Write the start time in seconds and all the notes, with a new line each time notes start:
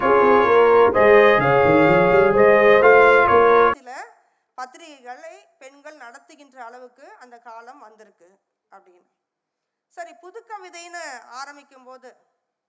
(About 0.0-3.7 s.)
0.00 C#4 F4 G#4 C#5
0.21 C4
0.44 A#3 A#4
0.92 G#3 G#4 C5 D#5
1.38 C#3 C#5 F5
1.64 D#3
1.87 F3
2.11 G3
2.33 G#3 C5 D#5
2.80 A3 F4 F5
3.27 A#3 A#4 C#5